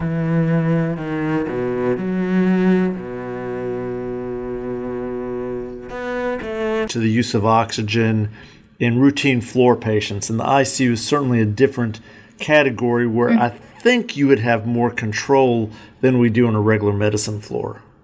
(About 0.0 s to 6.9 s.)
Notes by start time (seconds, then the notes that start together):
0.00 E3
0.96 D#3
1.48 B2
1.97 F#3
2.96 B2
5.89 B3
6.42 A3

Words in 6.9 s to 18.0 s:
to the use of oxygen in routine floor patients? And the ICU is certainly a different category where mm-hmm. I think you would have more control than we do on a regular medicine floor.